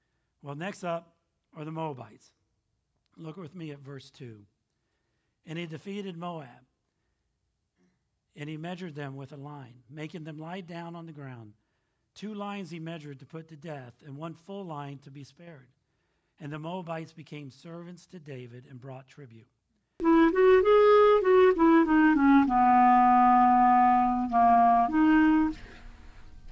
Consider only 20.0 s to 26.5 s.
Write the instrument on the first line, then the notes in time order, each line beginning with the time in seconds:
clarinet
20.00 E4
20.32 F#4
20.62 G#4
21.21 F#4
21.56 E4
21.85 D#4
22.15 C#4
22.46 B3
24.29 A#3
24.88 D#4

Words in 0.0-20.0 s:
Well, next up are the Moabites. Look with me at verse 2. And he defeated Moab, and he measured them with a line, making them lie down on the ground. Two lines he measured to put to death, and one full line to be spared. And the Moabites became servants to David and brought tribute.